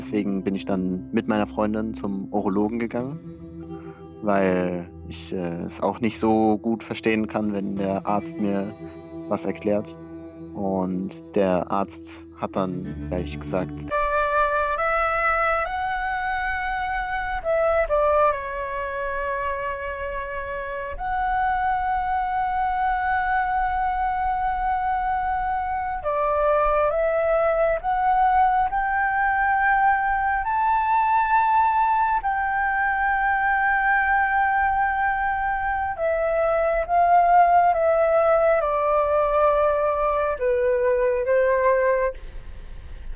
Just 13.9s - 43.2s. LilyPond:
\new Staff \with { instrumentName = "flute" } { \time 4/4 \tempo 4 = 68 d''4 e''4 fis''2 | e''8 d''8 cis''2. | fis''1~ | fis''4.~ fis''16 d''4 e''4 fis''16~ |
fis''8. g''2 a''4~ a''16~ | a''8. g''2.~ g''16~ | g''4 e''4 f''4 e''4 | d''2 b'4 c''4 | }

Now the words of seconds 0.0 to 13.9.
deswegen bin ich dann mit meiner Freundin zum Urologen gegangen, weil ich äh, es auch nicht so gut verstehen kann, wenn der Arzt mir was erklärt. Und der Arzt hat dann gleich gesagt,